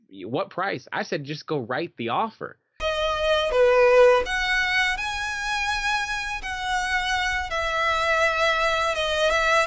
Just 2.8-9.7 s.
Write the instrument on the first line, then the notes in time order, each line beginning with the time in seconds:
violin
2.80 D#5
3.51 B4
4.25 F#5
4.97 G#5
6.42 F#5
7.50 E5
8.95 D#5
9.30 E5